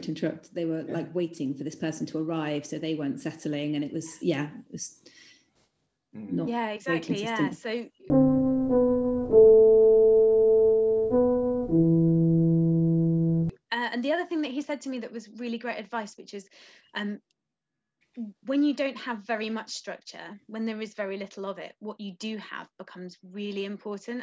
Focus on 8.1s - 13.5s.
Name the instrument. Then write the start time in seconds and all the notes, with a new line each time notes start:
tuba
8.10 C4
8.69 B3
9.31 A3
11.10 B3
11.68 E3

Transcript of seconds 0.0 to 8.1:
to interrupt they were yeah. like waiting for this person to arrive so they weren't settling and it was yeah it was mm. yeah exactly yeah so